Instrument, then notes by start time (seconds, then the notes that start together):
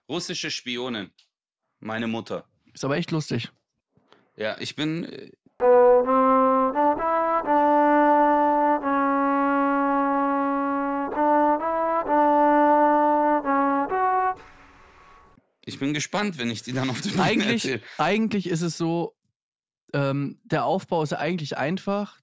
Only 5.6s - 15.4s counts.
trombone
5.60 B3
6.04 C4
6.73 D4
6.98 E4
7.44 D4
8.81 C#4
11.15 D4
11.59 E4
12.06 D4
13.43 C#4
13.89 F#4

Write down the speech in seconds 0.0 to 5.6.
Russische Spionin. Meine Mutter. ist aber echt lustig. Ja, ich bin, äh,